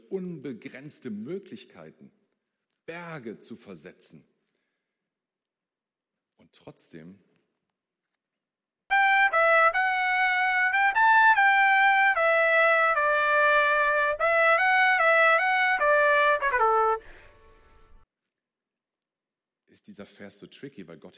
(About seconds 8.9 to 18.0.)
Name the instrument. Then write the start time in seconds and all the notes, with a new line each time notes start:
trumpet
8.90 G5
9.31 E5
9.73 F#5
10.72 G5
10.94 A5
11.35 G5
12.15 E5
12.94 D5
14.19 E5
14.58 F#5
14.99 E5
15.38 F#5
15.79 D5
16.40 C#5
16.51 B4
16.59 A4